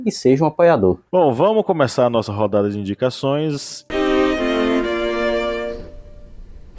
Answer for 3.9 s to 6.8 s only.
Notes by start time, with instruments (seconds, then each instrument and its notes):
3.90 cello C4, viola D#4, violin G4 D#5
4.36 cello A3, viola C4, violin F4
4.83 viola A#3, cello A#3, violin D5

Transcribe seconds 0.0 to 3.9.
e seja um apoiador. Bom, vamos começar a nossa rodada de indicações